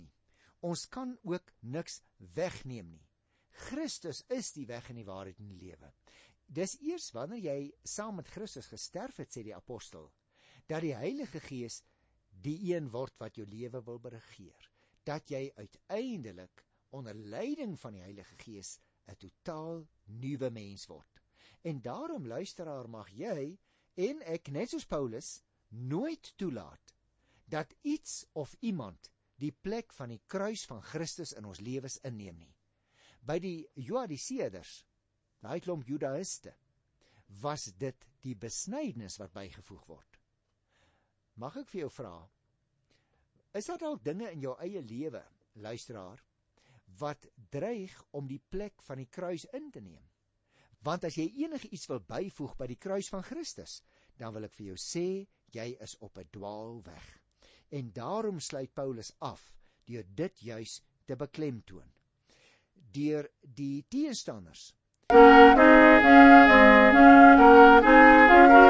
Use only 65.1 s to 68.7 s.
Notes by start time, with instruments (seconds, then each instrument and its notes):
65.10 bassoon A#3, clarinet C#4, oboe A#4, flute F#5
65.54 bassoon C4, clarinet D#4, oboe G#4, flute D#5
66.02 bassoon C#4, clarinet C#4, flute F5
66.47 clarinet G#3, bassoon C4, flute D#5
66.91 clarinet C#4, bassoon C#4, flute F5
67.35 bassoon A#3, oboe A#4, flute F#5
67.81 bassoon C4, clarinet D#4, oboe G#4, flute G#5
68.27 bassoon C#4, clarinet F4, flute F5
68.48 clarinet F#4, oboe A#4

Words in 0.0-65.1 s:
nie. Ons kan ook niks wegneem nie. Christus is die weg en die waarheid en die lewe. Dis eers wanneer jy saam met Christus gesterf het, sê die apostel, dat die Heilige Gees die een word wat jou lewe wil beregeer. Dat jy uiteindelik onder leiding van die Heilige Gees 'n totaal nuwe mens word. En daarom luisteraar mag jy en ek net soos Paulus nooit toelaat dat iets of iemand die plek van die kruis van Christus in ons lewens inneem nie. By die Joadiseërs, daai klomp Judaïste, was dit die besnydenis wat bygevoeg word. Mag ek vir jou vra, is daar dalk dinge in jou eie lewe, luisteraar, wat dreig om die plek van die kruis in te neem? Want as jy enigiets wil byvoeg by die kruis van Christus, dan wil ek vir jou sê, jy is op 'n dwaalweg. En daarom sluit Paulus af deur dit juis te beklemtoon. Deur die teenstanders